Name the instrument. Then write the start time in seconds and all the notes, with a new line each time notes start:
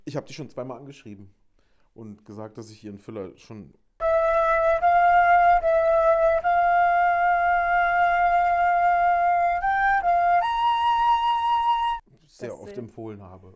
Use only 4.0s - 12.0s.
flute
4.00 E5
4.80 F5
5.61 E5
6.43 F5
9.61 G5
10.01 F5
10.41 A#5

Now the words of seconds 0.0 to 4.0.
Ich habe die schon zweimal angeschrieben und gesagt, dass ich ihren Füller schon